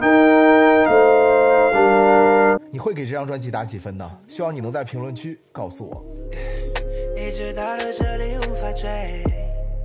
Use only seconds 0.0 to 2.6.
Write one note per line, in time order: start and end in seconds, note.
0.00 1.71 D#4
0.00 0.86 D#4
0.00 0.88 A#4
0.00 0.86 G5
0.86 1.74 A3
0.86 1.74 C5
0.86 2.57 F5
1.74 2.57 G3
1.74 2.57 D4
1.74 2.57 A#4